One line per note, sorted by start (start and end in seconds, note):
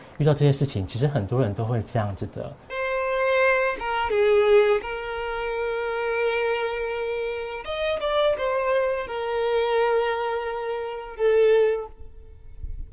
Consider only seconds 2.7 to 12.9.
2.70 3.76 C5
3.79 4.10 A#4
4.10 4.80 G#4
4.81 7.63 A#4
7.64 7.99 D#5
8.00 8.35 D5
8.38 9.07 C5
9.07 11.16 A#4
11.16 11.87 A4